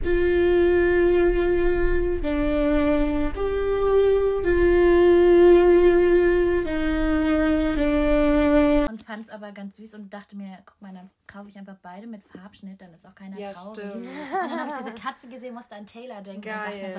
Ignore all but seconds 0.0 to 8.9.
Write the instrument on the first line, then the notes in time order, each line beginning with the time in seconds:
viola
0.04 F4
2.22 D4
3.35 G4
4.43 F4
6.65 D#4
7.76 D4